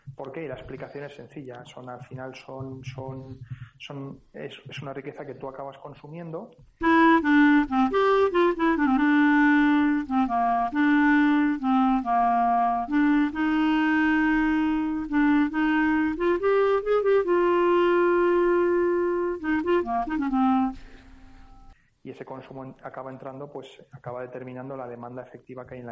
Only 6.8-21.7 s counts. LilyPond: \new Staff \with { instrumentName = "clarinet" } { \time 4/4 \tempo 4 = 138 e'4 d'4 c'8 g'4 f'8 | e'8 d'16 c'16 d'2~ d'8 c'8 | ais4 d'2 c'4 | ais2 d'4 dis'4~ |
dis'2. d'4 | dis'4. f'8 g'4 gis'8 g'8 | f'1~ | f'4 dis'8 f'8 ais8 dis'16 cis'16 c'4 | }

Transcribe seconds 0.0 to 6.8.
¿Por qué? La explicación es sencilla. Son, al final son, son, son, es, una riqueza que tú acabas consumiendo